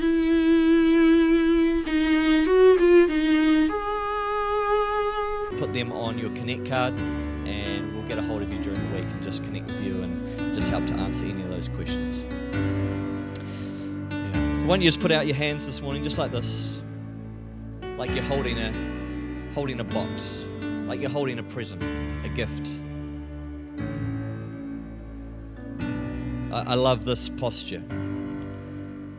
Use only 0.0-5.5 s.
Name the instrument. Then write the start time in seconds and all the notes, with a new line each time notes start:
viola
0.00 E4
1.86 D#4
2.46 F#4
2.78 F4
3.08 D#4
3.69 G#4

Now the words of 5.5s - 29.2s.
put them on your Connect card and we'll get a hold of you during the week and just connect with you and just help to answer any of those questions. Yeah. Why don't you just put out your hands this morning, just like this, like you're holding a holding a box, like you're holding a present, a gift. I, I love this posture.